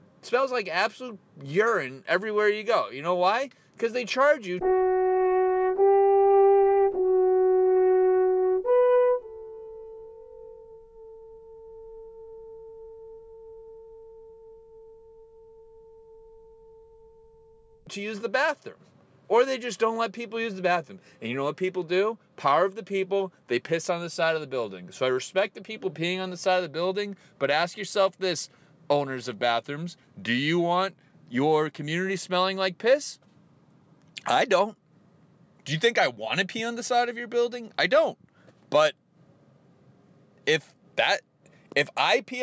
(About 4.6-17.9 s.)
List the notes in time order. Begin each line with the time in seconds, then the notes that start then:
4.61 F#4
5.76 G4
6.94 F#4
8.64 B4
9.22 A4